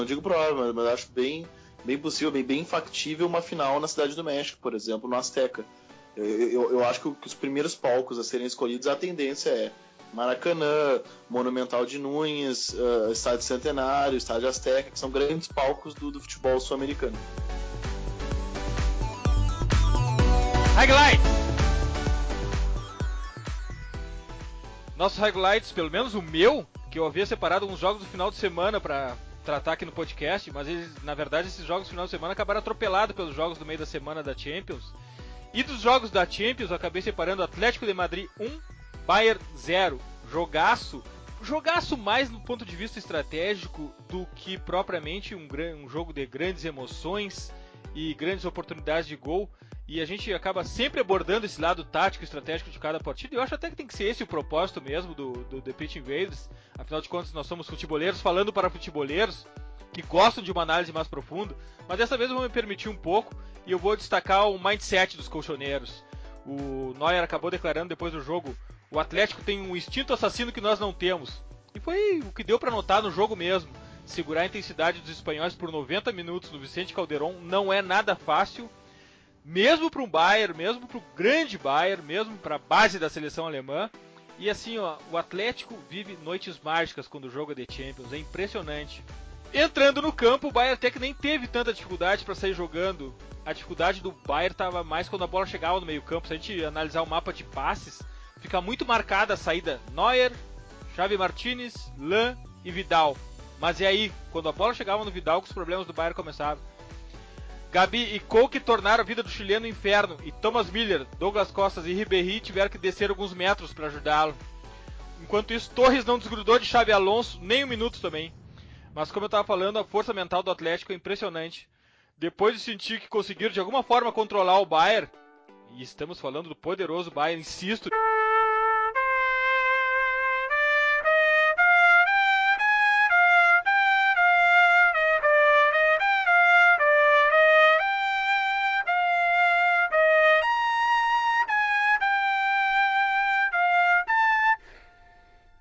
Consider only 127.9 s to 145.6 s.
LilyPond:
\new Staff \with { instrumentName = "trumpet" } { \time 4/4 \tempo 4 = 115 a'2 c''2~ | c''4 d''4 dis''4 f''4 | g''4 gis''4 f''4 g''4 | f''4. dis''8 d''4 dis''8 g''8 |
f''4 d''4 dis''4 g''4~ | g''4 f''2 dis''4 | ais''2 gis''4 g''4~ | g''2 f''4 a''4 | }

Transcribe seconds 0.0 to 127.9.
digo provável, mas acho bem, bem possível, bem, bem factível uma final na Cidade do México, por exemplo, no Azteca. Eu, eu, eu acho que, que os primeiros palcos a serem escolhidos, a tendência é Maracanã, Monumental de Nunes, uh, Estádio Centenário, Estádio Azteca, que são grandes palcos do, do futebol sul-americano. Highlights! Nossos highlights, pelo menos o meu, que eu havia separado uns jogos do final de semana para tratar aqui no podcast, mas eles, na verdade esses jogos do final de semana acabaram atropelados pelos jogos do meio da semana da Champions. E dos jogos da Champions, eu acabei separando Atlético de Madrid 1, Bayern 0, jogaço. Jogaço mais no ponto de vista estratégico do que propriamente um, um jogo de grandes emoções e grandes oportunidades de gol. E a gente acaba sempre abordando esse lado tático e estratégico de cada partida. E eu acho até que tem que ser esse o propósito mesmo do, do The Pitch Invaders. Afinal de contas, nós somos futeboleiros falando para futeboleiros que gostam de uma análise mais profunda. Mas dessa vez eu vou me permitir um pouco e eu vou destacar o mindset dos colchoneiros. O Neuer acabou declarando depois do jogo o Atlético tem um instinto assassino que nós não temos. E foi o que deu para notar no jogo mesmo. Segurar a intensidade dos espanhóis por 90 minutos no Vicente Calderon não é nada fácil, mesmo para um Bayern, mesmo para o grande Bayern, mesmo para a base da seleção alemã. E assim, ó, o Atlético vive noites mágicas quando joga The Champions, é impressionante. Entrando no campo, o Bayern até que nem teve tanta dificuldade para sair jogando. A dificuldade do Bayern estava mais quando a bola chegava no meio-campo. Se a gente analisar o mapa de passes, fica muito marcada a saída Neuer, Xavi Martinez, Lan e Vidal. Mas e aí, quando a bola chegava no Vidal, que os problemas do Bayern começavam. Gabi e Coke tornaram a vida do chileno um inferno e Thomas Miller, Douglas Costas e Ribéry tiveram que descer alguns metros para ajudá-lo. Enquanto isso, Torres não desgrudou de Xavi Alonso nem um minuto também. Mas como eu estava falando, a força mental do Atlético é impressionante. Depois de sentir que conseguiram de alguma forma controlar o Bayern, e estamos falando do poderoso Bayern, insisto